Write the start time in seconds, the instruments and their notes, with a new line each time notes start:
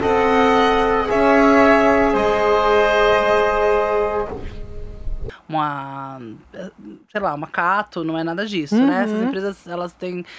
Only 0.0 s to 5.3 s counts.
0.00 double bass C4, trombone A4, oboe D#5, violin F#5
1.06 double bass C#4, trombone G#4, oboe C#5, violin E5
2.12 double bass G#3, oboe C5, violin D#5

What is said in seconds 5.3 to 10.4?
uma sei lá, uma Cato, não é nada disso, né? Essas Uhum. empresas, elas têm